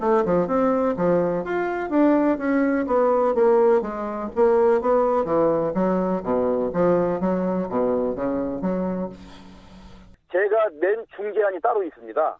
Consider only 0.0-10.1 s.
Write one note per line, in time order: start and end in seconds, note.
0.00 0.24 A3
0.24 0.47 F3
0.47 0.95 C4
0.96 1.44 F3
1.44 1.90 F4
1.90 2.38 D4
2.38 2.86 C#4
2.86 3.34 B3
3.34 3.81 A#3
3.81 4.29 G#3
4.35 4.81 A#3
4.81 5.25 B3
5.25 5.73 E3
5.74 6.22 F#3
6.23 6.71 B2
6.73 7.20 F3
7.20 7.68 F#3
7.69 8.15 B2
8.15 8.61 C#3
8.61 9.09 F#3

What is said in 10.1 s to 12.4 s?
제가 낸 중재안이 따로 있습니다.